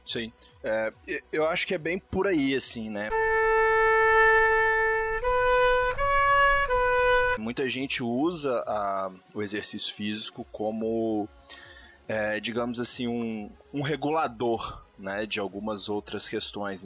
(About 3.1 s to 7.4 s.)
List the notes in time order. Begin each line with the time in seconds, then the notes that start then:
3.10 A4
5.22 B4
5.96 C#5
6.68 B4